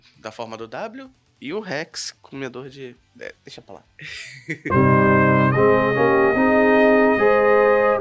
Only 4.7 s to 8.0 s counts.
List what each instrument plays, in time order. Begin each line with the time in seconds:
4.70 tuba C3, trombone G3, horn D#4, trumpet C5
5.51 tuba G#3, trombone C4, horn G#4, trumpet D#5
5.93 tuba A#3, trombone C#4, horn G4
6.34 tuba C4, trombone D#4, horn G#4
7.16 tuba G#3, trombone G#4, horn C5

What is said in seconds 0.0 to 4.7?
da forma do W e o Rex, comedor de. É, deixa pra lá.